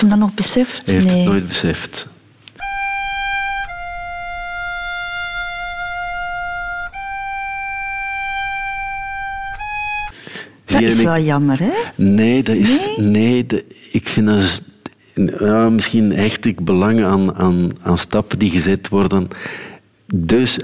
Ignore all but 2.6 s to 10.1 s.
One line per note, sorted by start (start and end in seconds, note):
2.60 3.67 G5
3.67 6.89 F5
6.92 9.58 G5
9.58 10.10 G#5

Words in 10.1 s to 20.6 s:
Dat Zie is ik- wel jammer, hè? Nee, dat is, nee? dat- ik vind dat... Ja, misschien hecht ik belang aan, aan, aan stappen die gezet worden. Dus